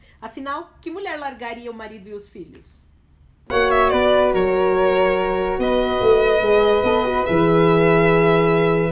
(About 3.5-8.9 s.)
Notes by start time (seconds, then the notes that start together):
3.50 A#3 F#4 C#5 F#5
3.70 E5
3.89 B3 B4 D5
4.33 F#3 A#4 C#5
5.58 B3 B4 D#5
6.00 A3
6.40 G#3 G#4
6.83 B3 A4
7.04 F#4
7.25 E3 G#4 E5